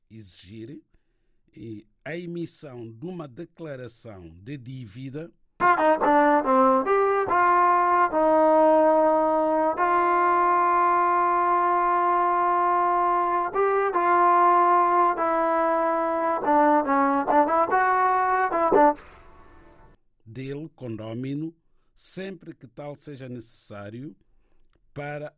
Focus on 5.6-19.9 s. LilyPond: \new Staff \with { instrumentName = "trombone" } { \time 4/4 \tempo 4 = 144 f'8 dis'8 d'4 c'4 g'4 | f'2 dis'2~ | dis'2 f'2~ | f'1~ |
f'2. g'4 | f'2. e'4~ | e'2 d'4 cis'4 | d'8 e'8 fis'2 e'8 d'8 | }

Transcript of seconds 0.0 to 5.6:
exigir a emissão de uma declaração de dívida